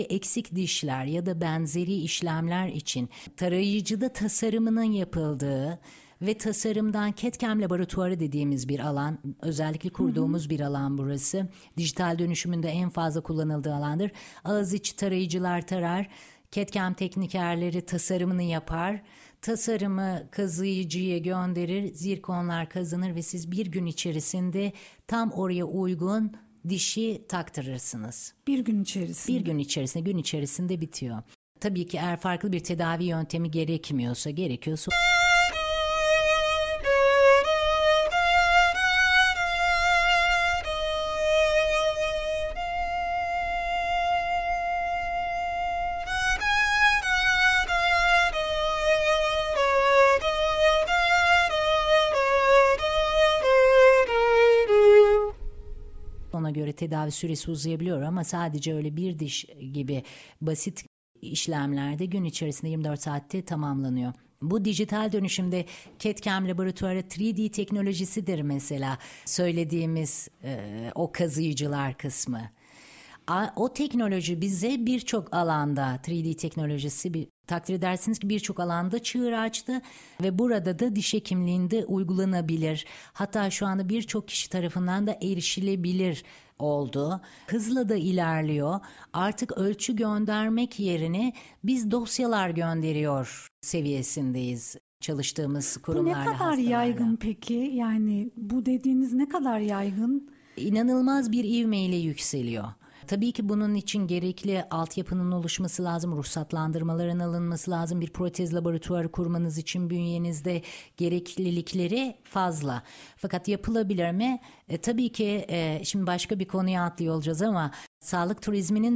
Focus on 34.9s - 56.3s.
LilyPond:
\new Staff \with { instrumentName = "violin" } { \time 4/4 \tempo 4 = 94 f''4 dis''2 cis''4 | dis''4 f''4 fis''4 f''4~ | f''4 dis''2. | f''1~ |
f''4. fis''8 gis''4 fis''4 | f''4 dis''2 cis''4 | dis''4 f''4 dis''4 cis''4 | dis''4 c''4 ais'4 gis'4 | }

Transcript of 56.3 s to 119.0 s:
ona göre tedavi süresi uzayabiliyor ama sadece öyle bir diş gibi basit işlemlerde gün içerisinde 24 saatte tamamlanıyor. Bu dijital dönüşümde CAD-CAM laboratuvarı 3D teknolojisidir mesela söylediğimiz e, o kazıyıcılar kısmı. O teknoloji bize birçok alanda 3D teknolojisi bir Takdir edersiniz ki birçok alanda çığır açtı ve burada da diş hekimliğinde uygulanabilir. Hatta şu anda birçok kişi tarafından da erişilebilir oldu. Hızla da ilerliyor. Artık ölçü göndermek yerine biz dosyalar gönderiyor seviyesindeyiz çalıştığımız kurumlarla. Bu ne kadar yaygın peki? Yani bu dediğiniz ne kadar yaygın? İnanılmaz bir ivmeyle yükseliyor. Tabii ki bunun için gerekli altyapının oluşması lazım, ruhsatlandırmaların alınması lazım. Bir protez laboratuvarı kurmanız için bünyenizde gereklilikleri fazla. Fakat yapılabilir mi? E, tabii ki e, şimdi başka bir konuya atlıyor olacağız ama sağlık turizminin